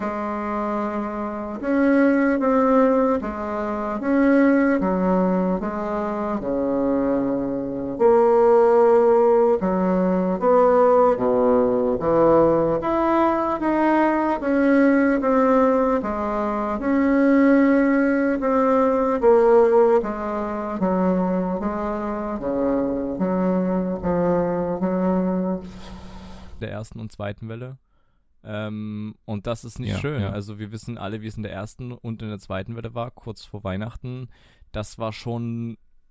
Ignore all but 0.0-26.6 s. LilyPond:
\new Staff \with { instrumentName = "bassoon" } { \time 4/4 \tempo 4 = 75 gis2 cis'4 c'4 | gis4 cis'4 fis4 gis4 | cis2 ais2 | fis4 b4 b,4 e4 |
e'4 dis'4 cis'4 c'4 | gis4 cis'2 c'4 | ais4 gis4 fis4 gis4 | cis4 fis4 f4 fis4 | }